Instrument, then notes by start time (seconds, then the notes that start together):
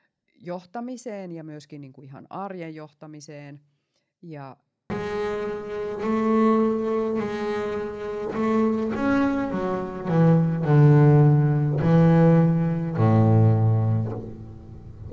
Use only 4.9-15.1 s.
double bass
4.90 G#3
6.03 A3
7.19 G#3
8.35 A3
8.95 C#4
9.50 F#3
10.08 E3
10.64 D3
11.81 E3
12.96 A2